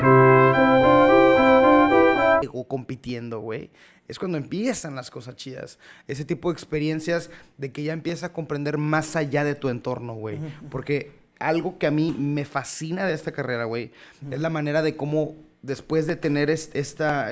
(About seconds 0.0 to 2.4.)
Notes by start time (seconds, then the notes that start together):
0.00 C3 E4 G4 C5
0.53 C4 C5 G5
0.82 D4 F4
1.08 E4 G4
1.36 C4 E4
1.62 D4 F4
1.88 E4 G4 B4
2.14 C#4 E4 E5